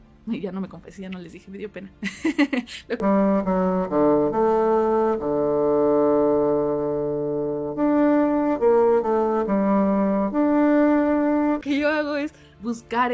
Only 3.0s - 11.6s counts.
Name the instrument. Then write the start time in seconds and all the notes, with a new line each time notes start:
bassoon
3.00 G3
3.44 F#3
3.89 D3
4.31 A3
5.19 D3
7.75 D4
8.59 A#3
9.02 A3
9.46 G3
10.31 D4